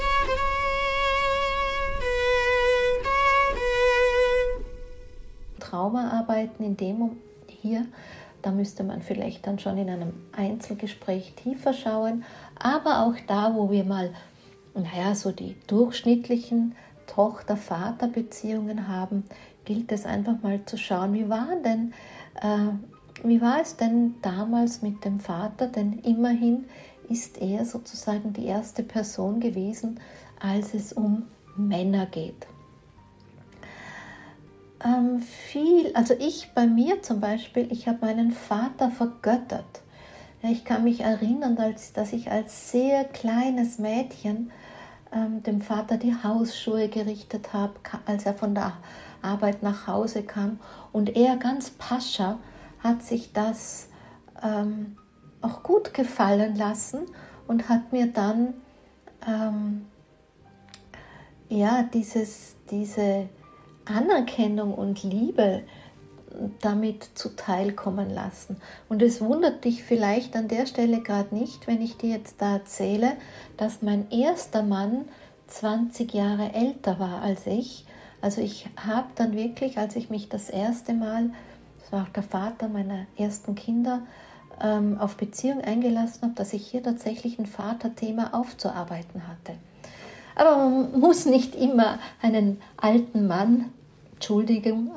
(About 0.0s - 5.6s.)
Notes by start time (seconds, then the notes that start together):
0.00 C#5
0.27 C5
0.36 C#5
2.00 B4
3.04 C#5
3.55 B4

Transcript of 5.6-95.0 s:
Traumaarbeiten in dem hier. Da müsste man vielleicht dann schon in einem Einzelgespräch tiefer schauen. Aber auch da, wo wir mal, naja, so die durchschnittlichen Tochter-Vater-Beziehungen haben, gilt es einfach mal zu schauen, wie waren denn äh, wie war es denn damals mit dem Vater? Denn immerhin ist er sozusagen die erste Person gewesen, als es um Männer geht. Ähm, viel, also ich bei mir zum Beispiel, ich habe meinen Vater vergöttert. Ja, ich kann mich erinnern, als, dass ich als sehr kleines Mädchen ähm, dem Vater die Hausschuhe gerichtet habe, als er von der Arbeit nach Hause kam. Und er ganz pascha hat sich das ähm, auch gut gefallen lassen und hat mir dann ähm, ja dieses, diese Anerkennung und Liebe damit zuteilkommen lassen. Und es wundert dich vielleicht an der Stelle gerade nicht, wenn ich dir jetzt da erzähle, dass mein erster Mann 20 Jahre älter war als ich. Also ich habe dann wirklich, als ich mich das erste Mal, das war auch der Vater meiner ersten Kinder, ähm, auf Beziehung eingelassen habe, dass ich hier tatsächlich ein Vaterthema aufzuarbeiten hatte. Aber man muss nicht immer einen alten Mann Entschuldigung